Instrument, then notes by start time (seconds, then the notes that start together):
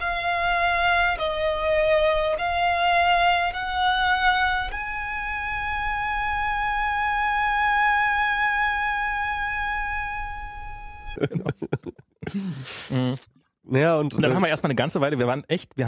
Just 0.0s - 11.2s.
violin
0.00 F5
1.18 D#5
2.38 F5
3.53 F#5
4.71 G#5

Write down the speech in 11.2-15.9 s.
Mhm. Naja, und, Und dann äh, haben wir erstmal eine ganze Weile, wir waren echt, wir